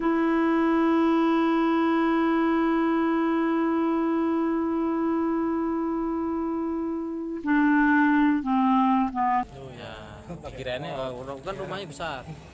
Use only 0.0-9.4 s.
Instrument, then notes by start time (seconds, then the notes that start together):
clarinet
0.00 E4
7.43 D4
8.42 C4
9.12 B3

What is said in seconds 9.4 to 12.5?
Oh, ya iya. Dikiranya remote. oh, kan Iya. rumahnya besar.